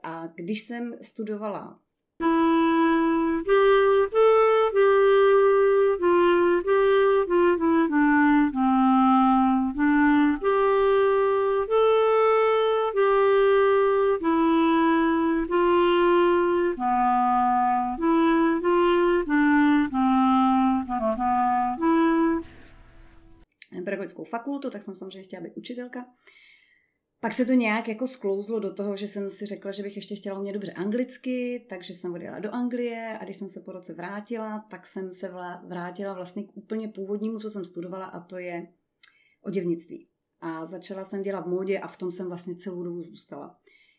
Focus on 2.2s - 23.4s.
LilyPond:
\new Staff \with { instrumentName = "clarinet" } { \time 4/4 \tempo 4 = 95 e'2 g'4 a'4 | g'2 f'4 g'4 | f'8 e'8 d'4 c'2 | d'4 g'2 a'4~ |
a'4 g'2 e'4~ | e'4 f'2 b4~ | b4 e'4 f'4 d'4 | c'4. b16 a16 b4 e'4 | }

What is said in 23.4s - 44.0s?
pedagogickou fakultu, tak jsem samozřejmě chtěla být učitelka. Pak se to nějak jako sklouzlo do toho, že jsem si řekla, že bych ještě chtěla umět dobře anglicky, takže jsem odjela do Anglie a když jsem se po roce vrátila, tak jsem se vrátila vlastně k úplně původnímu, co jsem studovala a to je oděvnictví. A začala jsem dělat v módě a v tom jsem vlastně celou dobu zůstala.